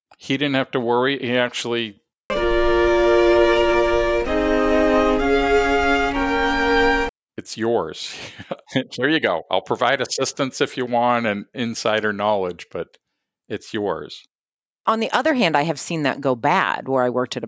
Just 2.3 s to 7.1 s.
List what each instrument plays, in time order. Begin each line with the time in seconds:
2.30 violin A#4 D5
2.36 cello A#3, viola F4
4.25 cello C4, viola D#4, violin G#4 D#5
5.18 cello C#4, viola C#4, violin F5
6.13 cello A#3, violin A#4 G5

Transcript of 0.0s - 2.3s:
He didn't have to worry. He actually,